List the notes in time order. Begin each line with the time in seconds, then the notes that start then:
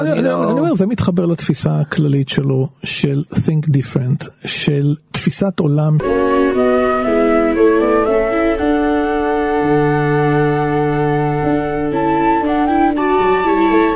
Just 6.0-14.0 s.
6.00 A#3 C#4 F#4 C#5
6.54 B3 D#5
7.02 G#3 E4 E5
7.55 A3 C#5
7.80 B3 D5
8.05 C#4 A4 E5
8.31 E4
8.57 D4 F#5
9.61 D3
11.43 D4
11.91 C#4 E4 A5
12.40 D4 F#5
12.66 E4 G5
12.95 F#4 D5 A5
13.19 F#3
13.44 G3 E4 C#5
13.70 A3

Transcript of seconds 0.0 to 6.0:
לא, לא- אני אומר, זה מתחבר לתפיסה הכללית שלו, של think different, של תפיסת עולם